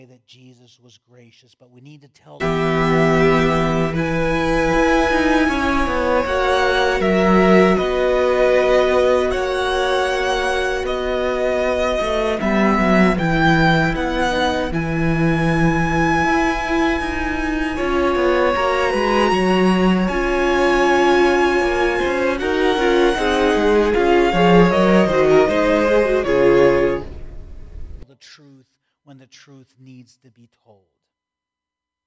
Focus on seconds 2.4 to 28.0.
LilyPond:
<<
  \new Staff \with { instrumentName = "violin" } { \time 4/4 \tempo 4 = 78 e''2 gis''2~ | gis''4 fis''4 e''4 dis''4~ | dis''4 fis''2 dis''4~ | dis''4 e''4 g''4 fis''4 |
gis''1~ | gis''4 ais''2 gis''4~ | gis''2 fis''2 | f''4 dis''2 cis''4 | }
  \new Staff \with { instrumentName = "violin" } { \time 4/4 g'2 b'2 | cis''2 ais'4 b'4~ | b'4 cis''2 b'4~ | b'1~ |
b'1 | cis''4. b'8 cis''2~ | cis''4. c''8 ais'4 gis'4~ | gis'8 cis''4 c''16 ais'16 c''4 gis'4 | }
  \new Staff \with { instrumentName = "viola" } { \time 4/4 b2 e'2~ | e'4 fis'2.~ | fis'1~ | fis'4 b4 e'4. dis'8 |
e'1 | f'4 fis'2 f'4~ | f'2 fis'8 f'8 dis'4 | f'8 gis'8 ais'8 fis'8 dis'8 gis'16 fis'16 f'4 | }
  \new Staff \with { instrumentName = "cello" } { \time 4/4 e2. e'8 dis'8 | cis'8 b8 ais4 fis4 b4~ | b4 ais2 b4~ | b8 a8 g8 fis8 e4 b4 |
e2 e'4 dis'4 | cis'8 b8 ais8 gis8 fis4 cis'4~ | cis'4 ais8 cis'8 dis'8 cis'8 c'8 gis8 | cis'8 f8 fis8 dis8 gis4 cis4 | }
>>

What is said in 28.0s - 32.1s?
the truth when the truth needs to be told.